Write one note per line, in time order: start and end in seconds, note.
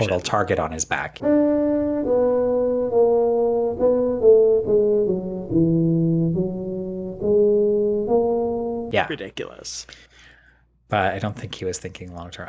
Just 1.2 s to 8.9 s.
1.21 2.05 D4
2.05 2.90 B3
2.90 3.76 A#3
3.79 4.20 B3
4.20 4.63 A3
4.66 5.06 G#3
5.06 5.49 F#3
5.51 6.34 E3
6.34 7.19 F#3
7.22 8.07 G#3
8.07 8.91 A#3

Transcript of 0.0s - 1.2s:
total target on his back?